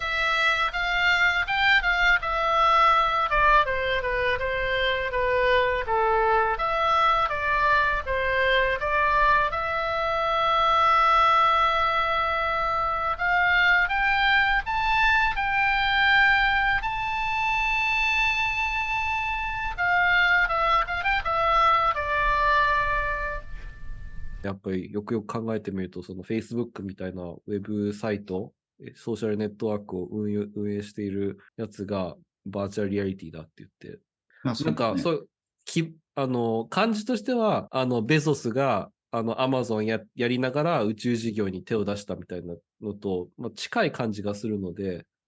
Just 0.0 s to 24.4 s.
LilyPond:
\new Staff \with { instrumentName = "oboe" } { \time 4/4 \tempo 4 = 82 e''4 f''4 g''8 f''8 e''4~ | e''8 d''8 c''8 b'8 c''4 b'4 | a'4 e''4 d''4 c''4 | d''4 e''2.~ |
e''2 f''4 g''4 | a''4 g''2 a''4~ | a''2. f''4 | e''8 f''16 g''16 e''4 d''2 | }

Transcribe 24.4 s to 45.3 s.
やっぱりよくよく考えてみると、その Facebook みたいなウェブサイト、えソーシャルネットワークを運営運営しているやつがバーチャルリアリティだって言って、なんか、そそう、き、あの、感じとしては、あの、ベゾスが、あの、アマゾンや、やりながら宇宙事業に手を出したみたいなのと、まあ、近い感じがするので、